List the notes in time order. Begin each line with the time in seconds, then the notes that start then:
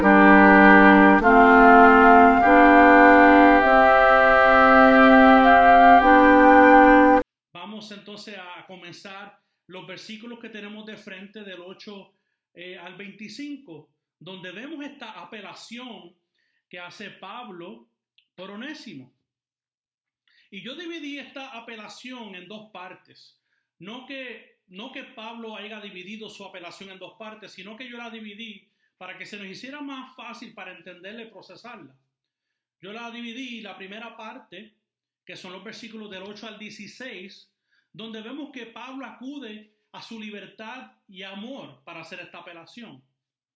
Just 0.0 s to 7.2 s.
0.00 G3 D4 G4 A#4
1.19 A3 C4 F4 F5
2.40 B3 D4 G4
3.60 C4 E5
5.42 F5
6.00 B3 D4 G5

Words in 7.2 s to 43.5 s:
vamos entonces a comenzar los versículos que tenemos de frente del 8 eh, al 25, donde vemos esta apelación que hace Pablo por Onésimo. Y yo dividí esta apelación en dos partes. No que, no que Pablo haya dividido su apelación en dos partes, sino que yo la dividí para que se nos hiciera más fácil para entenderla y procesarla. Yo la dividí la primera parte, que son los versículos del 8 al 16, donde vemos que Pablo acude a su libertad y amor para hacer esta apelación.